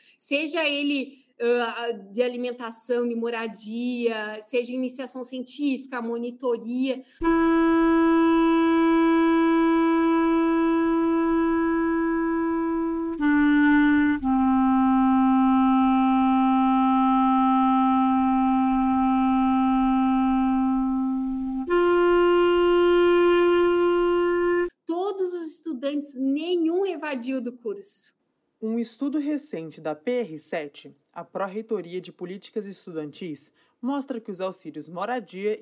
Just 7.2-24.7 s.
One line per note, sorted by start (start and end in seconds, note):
7.21 13.19 E4
13.19 14.19 D4
14.20 21.67 C4
21.67 24.67 F4